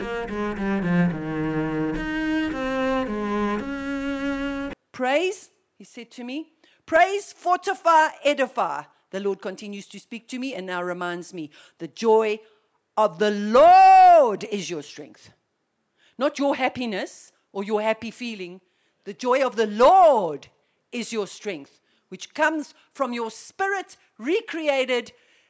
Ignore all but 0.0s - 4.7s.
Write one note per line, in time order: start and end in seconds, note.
0.00 0.28 A#3
0.29 0.57 G#3
0.57 0.82 G3
0.82 1.10 F3
1.11 1.94 D#3
1.95 2.51 D#4
2.52 3.07 C4
3.07 3.59 G#3
3.59 4.70 C#4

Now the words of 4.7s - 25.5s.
praise, he said to me, praise, fortify, edify. The Lord continues to speak to me and now reminds me the joy of the Lord is your strength. Not your happiness or your happy feeling. The joy of the Lord is your strength, which comes from your spirit recreated